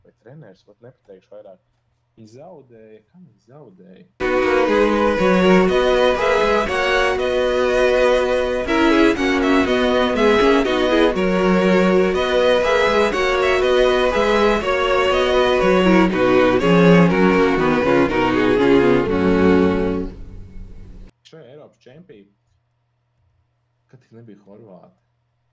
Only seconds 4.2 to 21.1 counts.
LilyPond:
<<
  \new Staff \with { instrumentName = "violin" } { \time 4/4 \tempo 4 = 121 b'2 cis''4 dis''4 | e''4 fis''4 dis''2~ | dis''4 e''4 fis''8 e''8 dis''4 | e''4 dis''4 cis''2 |
dis''4 e''4 fis''8 e''8 dis''4 | e''4 cis''4 dis''4 cis''4 | b'4 cis''4 ais'4 b'4 | ais'8 gis'4. fis'2 | }
  \new Staff \with { instrumentName = "violin" } { \time 4/4 fis'4 gis'8 b'4 ais'8 b'4~ | b'4 cis''4 b'2~ | b'4 ais'8 gis'8 fis'2 | gis'4 fis'8 gis'8 ais'2 |
b'2 cis''4 b'4~ | b'4 cis''4. b'4 ais'8 | fis'4 gis'4 fis'4. f'8 | fis'4 f'4 cis'2 | }
  \new Staff \with { instrumentName = "viola" } { \time 4/4 dis'2 fis'2 | gis'4 fis'2.~ | fis'4 e'4 cis'4 b4~ | b8 cis'8 dis'8 e'8 fis'2~ |
fis'4 gis'4 fis'2 | gis'4 fis'2~ fis'8 e'8 | dis'4 cis'2 b8 cis'8 | dis'4 cis'8 b8 a2 | }
  \new Staff \with { instrumentName = "cello" } { \time 4/4 b8 ais8 gis4 fis4 b4 | ais8 gis8 ais4 b2~ | b4 cis'4 ais4 b4 | gis8 ais8 b4 fis2 |
b4 ais8 gis8 ais4 b4 | gis4 ais4 b4 fis4 | b,4 f4 fis8 ais8 dis8 cis8 | b,4 cis4 fis,2 | }
>>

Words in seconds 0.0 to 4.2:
vai treneris, pat nepateikšu vairāk. Viņi zaudēja, kam viņi zaudēja?